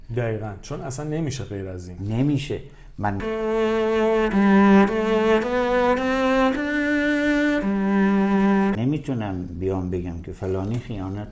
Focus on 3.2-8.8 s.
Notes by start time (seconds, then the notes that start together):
3.20 A3
4.32 G3
4.87 A3
5.42 B3
5.97 C4
6.55 D4
7.61 G3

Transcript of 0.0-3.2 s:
دقیقا. چون اصلا نمیشه غیر از این. نمیشه. من